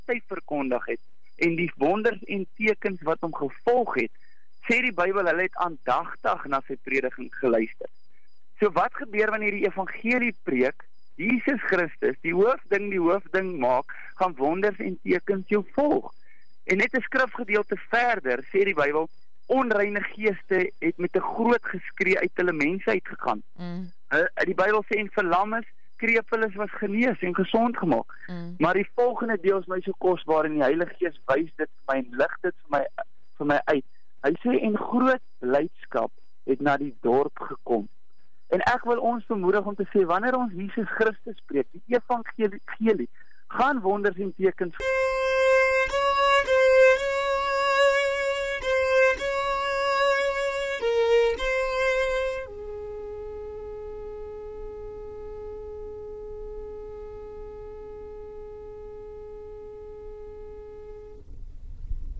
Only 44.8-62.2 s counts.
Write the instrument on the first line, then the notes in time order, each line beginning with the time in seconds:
violin
44.80 C5
45.90 C#5
46.46 C5
46.97 C#5
48.62 C5
49.18 C#5
50.80 A#4
51.38 C5
52.46 G#4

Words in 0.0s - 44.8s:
hy verkondig het en die wonders en tekens wat hom gevolg het, sê die Bybel hulle het aandagtig na sy prediking geluister. So wat gebeur wanneer die evangelie preek? Jesus Christus, die hoofding, die hoofding maak, gaan wonders en tekens jou volg. En net 'n skrifgedeelte verder sê die Bybel, onreine geeste het met 'n groot geskree uit hulle mense uitgegaan. Mm. Die Bybel sê en verlammes, krepeles was genees en gesond gemaak. Mm. Maar die volgende deel is my so kosbaar en die Heilige Gees wys dit vir my en lig dit vir my vir my uit. Hy sê en groot blydskap het na die dorp gekom. En ek wil ons bemoedig om te sê wanneer ons Jesus Christus preek, die evangelie, gaan wonders en tekens